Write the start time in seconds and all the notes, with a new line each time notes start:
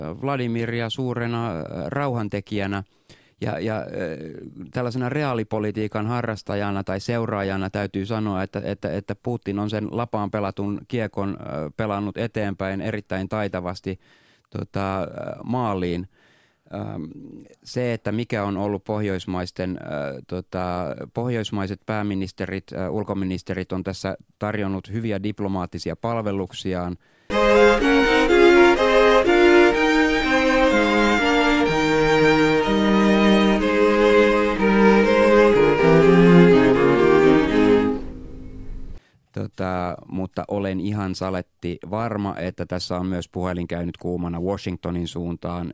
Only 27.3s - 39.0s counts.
27.30 G#3 G#4 C5 D#5
27.55 F5
27.77 A#3 C#4 A#4 F#5
28.05 C4 D#4
28.27 C#4 F4 G#4 F5
28.53 A#4
28.75 C4 G#4 C5 D#5
29.24 D4 F4 A#4 F5
29.74 D#4 G5
30.23 C4 C5
30.70 G#3 F5
31.18 A#3 D4 A#4
31.64 D#3 G5
31.71 D#4
32.63 G3 D#5
33.59 G#3 G#4 C5
34.58 G3 A#4
35.04 G#3 C5
35.30 G#4
35.54 D3 F4 A#4
35.77 E3 C4 G4
36.01 F3 G#4
36.25 F4
36.51 C3 D#4
36.74 C#3 A#3 F4
36.96 D#3 G4
37.23 C4 D#4
37.40 C#4
37.47 G#2 C4 G#4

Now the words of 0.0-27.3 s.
Vladimiria suurena äh, rauhantekijänä ja, ja äh, tällaisena reaalipolitiikan harrastajana tai seuraajana täytyy sanoa, että, että, että Putin on sen lapaan pelatun kiekon äh, pelannut eteenpäin erittäin taitavasti tota, maaliin. Ähm, se, että mikä on ollut pohjoismaisten, äh, tota, pohjoismaiset pääministerit, äh, ulkoministerit on tässä tarjonnut hyviä diplomaattisia palveluksiaan,